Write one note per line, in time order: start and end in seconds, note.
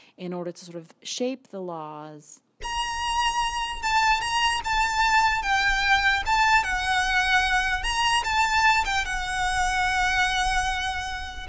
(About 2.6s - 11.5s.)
2.63 3.82 A#5
3.82 4.20 A5
4.20 4.61 A#5
4.64 5.42 A5
5.42 6.23 G5
6.26 6.63 A5
6.63 7.83 F#5
7.83 8.23 A#5
8.23 8.84 A5
8.85 9.05 G5
9.05 11.47 F#5